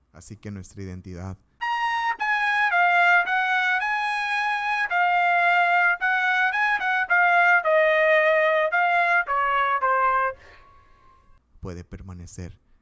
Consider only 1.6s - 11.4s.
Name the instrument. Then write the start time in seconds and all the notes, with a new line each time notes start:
trumpet
1.60 A#5
2.19 G#5
2.70 F5
3.25 F#5
3.80 G#5
4.90 F5
6.00 F#5
6.52 G#5
6.79 F#5
7.09 F5
7.63 D#5
8.71 F5
9.26 C#5
9.81 C5